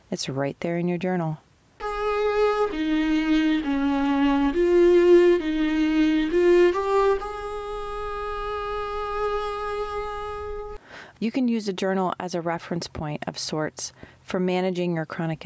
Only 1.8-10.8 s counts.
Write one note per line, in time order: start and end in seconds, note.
1.80 2.70 G#4
2.72 3.62 D#4
3.64 4.53 C#4
4.54 5.39 F4
5.39 6.29 D#4
6.31 6.73 F4
6.73 7.17 G4
7.20 10.77 G#4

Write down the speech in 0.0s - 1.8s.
it's right there in your journal.